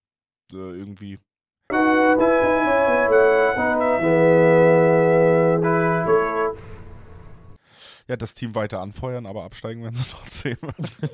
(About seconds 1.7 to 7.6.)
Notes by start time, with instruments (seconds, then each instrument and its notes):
1.70 tuba D#4, trombone F#4, horn B4, trumpet F#5
2.18 tuba E4, trombone E4, trumpet G#5
2.43 tuba D#4
2.64 tuba C#4, horn C#5
2.86 tuba B3
3.08 tuba A3, trumpet F#5
3.54 tuba B3, trombone D#4, horn B4
3.79 trumpet E5
3.98 tuba E3, trombone B3, horn G#4
5.62 trombone E4, trumpet B4
6.05 tuba A3, horn A4, trumpet C#5